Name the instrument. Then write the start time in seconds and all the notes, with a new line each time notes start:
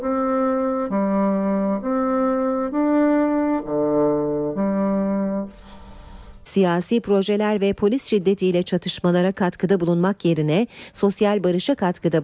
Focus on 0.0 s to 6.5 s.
bassoon
0.00 C4
0.89 G3
1.81 C4
2.71 D4
3.65 D3
4.54 G3